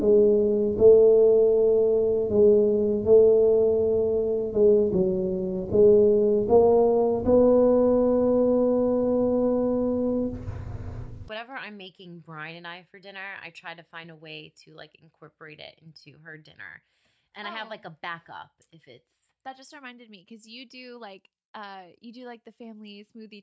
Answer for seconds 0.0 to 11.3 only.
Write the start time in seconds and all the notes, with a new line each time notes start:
0.00 G#3
0.78 A3
2.29 G#3
3.04 A3
4.53 G#3
4.92 F#3
5.71 G#3
6.48 A#3
7.25 B3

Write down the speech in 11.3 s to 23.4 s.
whatever I'm making Brian and I for dinner, I try to find a way to like incorporate it into her dinner. And I have Oh. like a backup if it's that just reminded me because you do like uh you do like the family smoothie